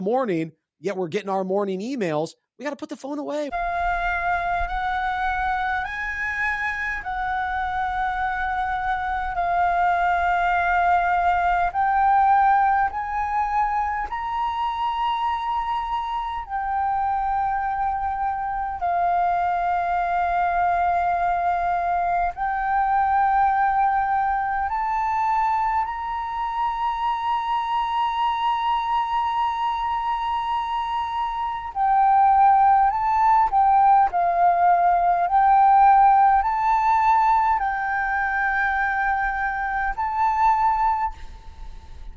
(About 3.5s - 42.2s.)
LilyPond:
\new Staff \with { instrumentName = "flute" } { \time 4/4 \tempo 4 = 51 f''4 fis''4 gis''4 fis''4~ | fis''4 f''2 g''4 | gis''4 ais''2 g''4~ | g''4 f''2. |
g''2 a''4 ais''4~ | ais''1 | g''4 a''8 g''8 f''4 g''4 | a''4 g''2 a''4 | }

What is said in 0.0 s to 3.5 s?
morning, yet we're getting our morning emails, we got to put the phone away.